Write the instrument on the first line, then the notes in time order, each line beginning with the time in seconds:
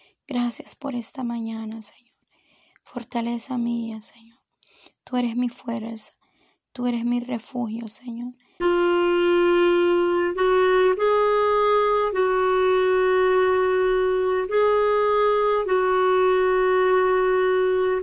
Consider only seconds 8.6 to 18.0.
clarinet
8.60 F4
10.35 F#4
10.96 G#4
12.12 F#4
14.48 G#4
15.65 F#4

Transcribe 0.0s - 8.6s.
Gracias por esta mañana, Señor. Fortaleza mía, Señor. Tú eres mi fuerza. Tú eres mi refugio, Señor.